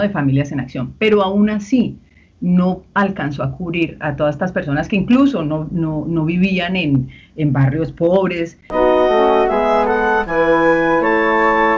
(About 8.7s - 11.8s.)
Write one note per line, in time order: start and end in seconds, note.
8.70 9.08 B3
8.70 9.09 D#4
8.70 9.50 F#4
8.70 9.47 D#5
9.08 9.46 A3
9.08 9.46 C#4
9.46 10.26 G#3
9.46 10.23 B3
9.46 9.85 G#4
9.46 9.86 E5
9.85 10.24 A4
9.85 10.25 F#5
10.26 11.00 E3
10.26 11.77 E4
10.26 11.02 B4
10.26 11.02 G#5
11.00 11.77 A3
11.00 11.77 C#5
11.00 11.77 A5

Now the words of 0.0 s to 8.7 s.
De familias en acción, pero aún así no alcanzó a cubrir a todas estas personas que incluso no, no, vivían en, barrios pobres,